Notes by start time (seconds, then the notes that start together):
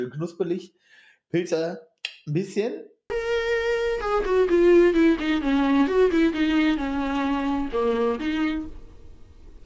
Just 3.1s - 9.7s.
3.10 A#4
4.00 G#4
4.25 F#4
4.49 F4
4.94 E4
5.19 D#4
5.41 C#4
5.87 F#4
6.11 E4
6.33 D#4
6.77 C#4
7.72 A#3
8.19 D#4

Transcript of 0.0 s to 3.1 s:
knusprig, Pilze ein bisschen